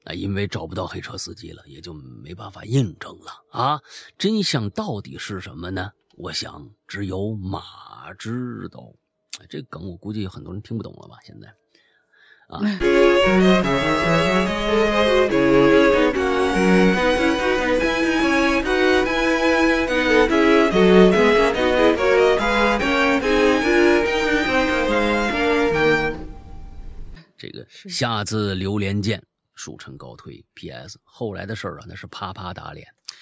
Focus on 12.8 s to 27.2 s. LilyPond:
<<
  \new Staff \with { instrumentName = "violin" } { \time 4/4 \tempo 4 = 144 cis''4. dis''8 e''2 | dis''2 cis''2 | fis''1 | gis''2 fis''4 gis''4~ |
gis''4 fis''4 e''4 dis''4 | e''4 dis''4 cis''8 dis''8 f''4 | g''4 gis''2 g''4~ | g''4 f''2 g''4 | }
  \new Staff \with { instrumentName = "violin" } { \time 4/4 gis'4 ais'8 c''8 cis''2~ | cis''4 c''4 gis'2 | fis'4 ais'4 b'2~ | b'4 cis''4 b'2~ |
b'4. a'8 gis'4 a'4 | gis'4 fis'8 gis'8 ais'4 b'4 | cis''4 gis'4 ais'2 | c''2 ais'2 | }
  \new Staff \with { instrumentName = "viola" } { \time 4/4 f'4 fis'4 gis'2~ | gis'8 a'8 gis'8 fis'8 e'4. dis'8 | cis'2 dis'8 e'8 fis'8 dis'8 | e'2 fis'4 e'4~ |
e'4 dis'4 e'4 fis'4 | b8 cis'8 dis'8 e'8 fis'4 gis'4 | cis'4 dis'4 f'4 dis'4~ | dis'2 d'4 ais4 | }
  \new Staff \with { instrumentName = "cello" } { \time 4/4 cis'4 fis4 cis8 dis8 e8 fis8 | gis2 cis4 cis'8 b8 | ais4 fis4 b8 cis'8 dis'8 b8 | e'8 dis'8 cis'4 dis'4 e'4~ |
e'4 b4 cis'4 fis4 | gis8 ais8 b4 ais4 gis4 | ais4 c'4 d'4 dis'8 d'8 | c'8 ais8 gis4 ais4 dis4 | }
>>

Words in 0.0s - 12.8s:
啊，因为找不到黑车司机了，也就没办法印证了啊。真相到底是什么呢？我想只有马知道，这梗我估计很多人听不懂了吧？现在，啊，